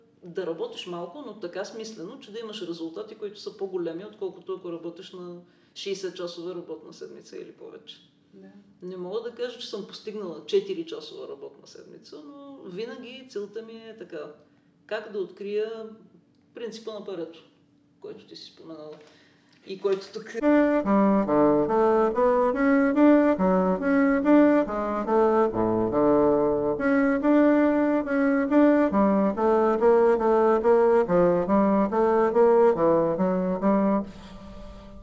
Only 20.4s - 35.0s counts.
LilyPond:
\new Staff \with { instrumentName = "bassoon" } { \time 4/4 \tempo 4 = 141 d'4 g4 d4 a4 | b4 cis'4 d'4 fis4 | cis'4 d'4 gis4 a4 | a,4 d2 cis'4 |
d'2 cis'4 d'4 | g4 a4 ais4 a4 | ais4 f4 g4 a4 | ais4 e4 fis4 g4 | }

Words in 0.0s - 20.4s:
да работиш малко, но така смислено, че да имаш резултати, които са по-големи, отколкото ако работиш на 60-часова работна седмица или повече. Да. Не мога да кажа, че съм постигнала 4 часова работна седмица, но винаги целта ми е така. Как да открия принципа на парето, който ти си споменала. И който тук